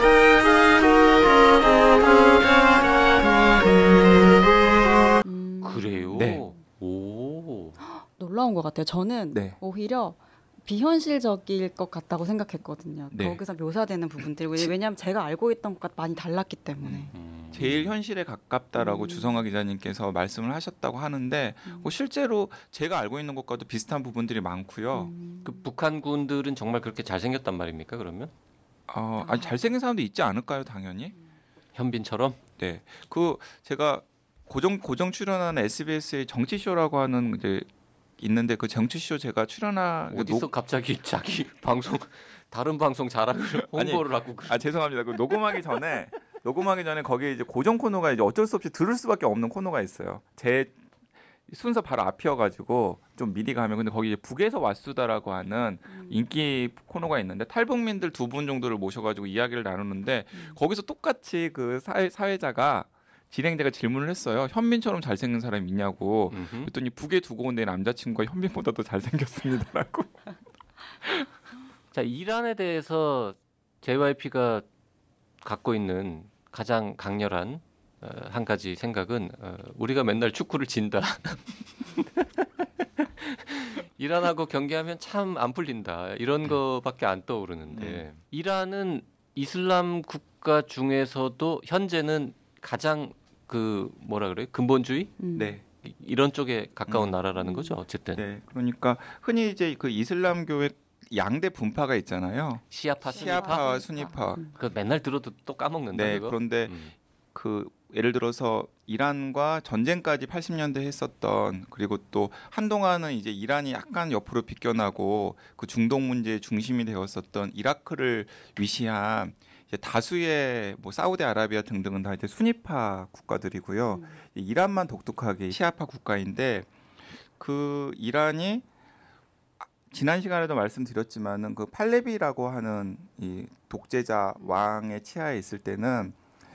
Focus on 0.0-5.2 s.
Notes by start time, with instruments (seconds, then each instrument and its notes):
0.00 cello D#4, trombone A#4, viola D#5, oboe G5
0.42 trombone G#4, oboe F5
0.81 trombone F#4, viola A#4, oboe D#5
1.21 cello C#4, trombone F4
1.60 cello C4, trombone D#4, viola G#4
2.01 trombone C4, cello C#4, oboe F5
2.43 cello C4, trombone C#4, viola C#5
2.62 viola C5
2.81 cello A#3, viola C#5, oboe F#5
3.21 cello G#3, oboe F5
3.61 cello F#3, trombone A#4, oboe D#5
4.04 viola C5
4.23 viola A#4
4.42 cello G#3, trombone G#4, viola C5
4.83 trombone F#4